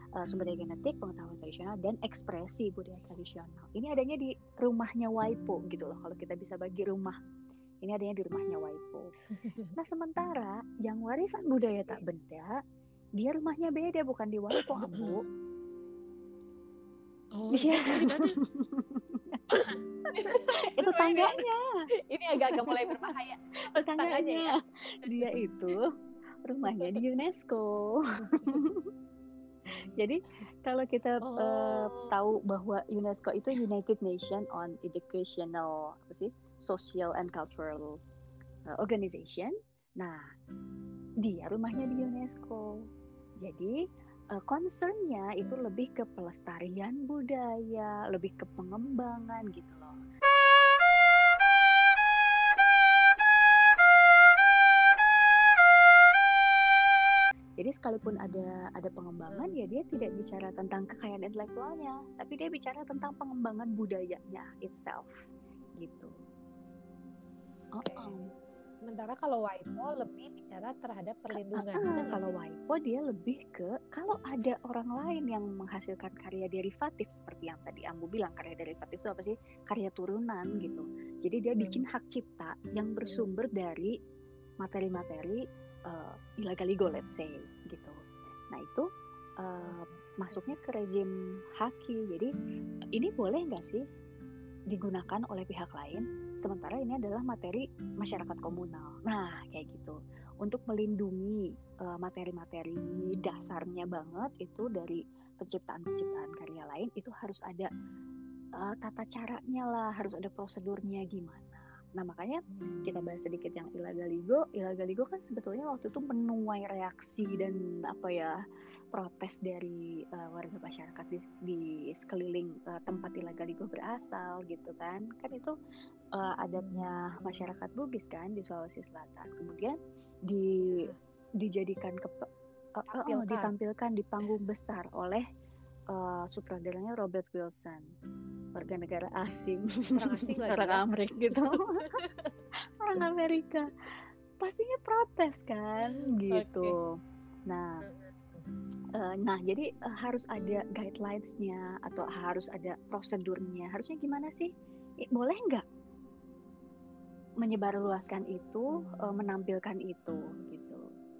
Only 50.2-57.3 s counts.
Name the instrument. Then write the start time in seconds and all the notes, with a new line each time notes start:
trumpet
50.22 C#5
50.79 F5
51.39 G5
51.96 G#5
52.57 G5
53.17 G#5
53.77 F5
54.37 G5
54.97 G#5
55.56 F5
56.13 G5